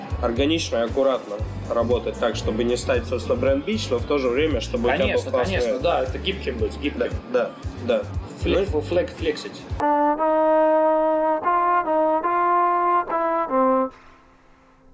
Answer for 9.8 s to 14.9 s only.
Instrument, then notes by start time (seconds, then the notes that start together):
trombone
9.80 D4
10.17 D#4
11.44 F4
11.85 D#4
12.23 F4
13.10 E4
13.48 C4